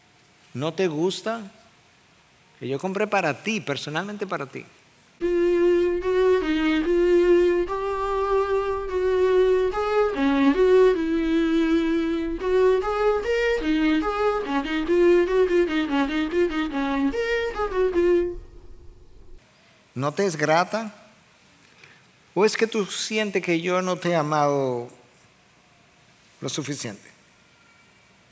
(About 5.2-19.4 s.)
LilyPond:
\new Staff \with { instrumentName = "viola" } { \time 4/4 \tempo 4 = 146 f'2 fis'4 dis'4 | f'2 g'2~ | g'4 fis'2 gis'4 | cis'4 fis'4 e'2~ |
e'4. fis'4 gis'4 ais'8~ | ais'8 dis'4 gis'4 cis'8 dis'8 f'8~ | f'8 fis'8 f'8 dis'8 cis'8 dis'8 f'8 dis'8 | cis'4 ais'4 gis'8 fis'8 f'4 | }